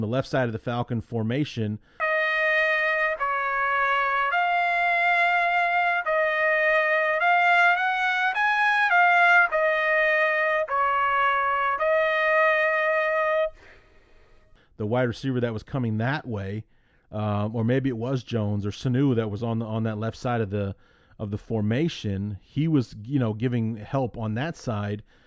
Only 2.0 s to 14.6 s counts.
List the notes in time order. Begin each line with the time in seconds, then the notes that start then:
2.00 D#5
3.19 C#5
4.31 F5
6.05 D#5
7.20 F5
7.76 F#5
8.34 G#5
8.89 F5
9.51 D#5
10.68 C#5
11.79 D#5